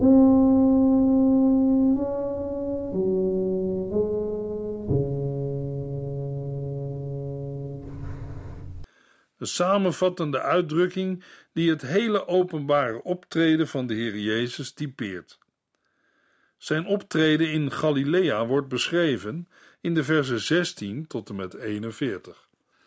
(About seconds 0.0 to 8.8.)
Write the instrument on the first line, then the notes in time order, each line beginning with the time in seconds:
tuba
0.00 C4
1.95 C#4
2.92 F#3
3.90 G#3
4.89 C#3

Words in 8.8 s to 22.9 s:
Een samenvattende uitdrukking die het hele openbare optreden van de Heer Jezus typeert. Zijn optreden in Galilea wordt beschreven in de versen 16 tot en met 41.